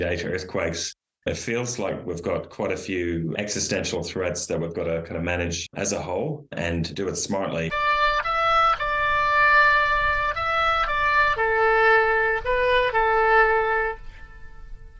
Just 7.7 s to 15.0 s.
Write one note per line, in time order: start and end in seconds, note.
7.70 8.22 D5
8.23 8.76 E5
8.78 10.35 D5
10.35 10.87 E5
10.87 11.36 D5
11.36 12.41 A4
12.45 12.92 B4
12.92 13.97 A4